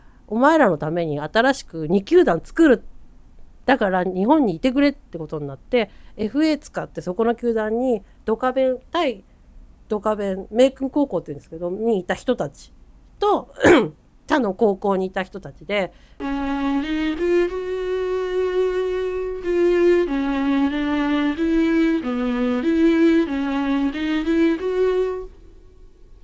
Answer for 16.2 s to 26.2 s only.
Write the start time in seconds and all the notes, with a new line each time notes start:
16.20 C#4
16.83 D#4
17.18 F4
17.49 F#4
19.43 F4
20.07 C#4
20.70 D4
21.37 E4
22.03 B3
22.63 E4
23.26 C#4
23.93 D#4
24.25 E4
24.59 F#4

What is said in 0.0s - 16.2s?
お前らのために新しく2球団作る だから日本にいてくれってことになって FA 使ってそこの球団にドカベン対 ドカベンメイクン高校って言うんですけどにいた人たちと他の高校にいた人たちで